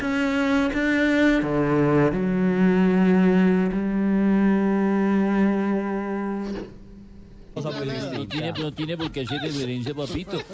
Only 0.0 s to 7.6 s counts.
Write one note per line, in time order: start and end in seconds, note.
0.00 0.71 C#4
0.73 1.42 D4
1.42 2.12 D3
2.12 3.71 F#3
3.72 6.54 G3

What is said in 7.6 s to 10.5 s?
cosa, nada. pues, no tiene, no tiene por qué hacer referencia, papito.